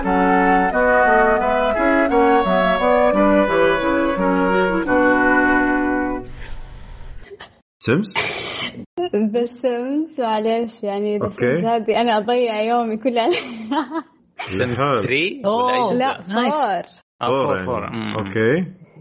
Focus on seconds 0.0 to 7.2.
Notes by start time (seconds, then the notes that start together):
0.00 F#3 C#4 A4 F#5
0.70 B3 F#4 D#5
1.04 A3
1.39 G#3 B4 E5
1.74 C#4 E4 G#4
2.07 A#3 C#4 C#5 F#5
2.44 F#3 B3 E5
2.61 A#3
2.78 B3 D5
3.12 G3 D4 B4
3.47 E3 G4 C#5
3.78 C#3 E4
4.16 F#3 C#4 A#4
4.50 F#4
4.68 E4
4.84 B2 D4 F#4 B4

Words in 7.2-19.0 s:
Sims بس Sims معليش يعني أوكي. Sims هذه أنا أضيع يومي كله حلو. 3 أوه. ولا لا nice. Four آه، يعني. أوكي.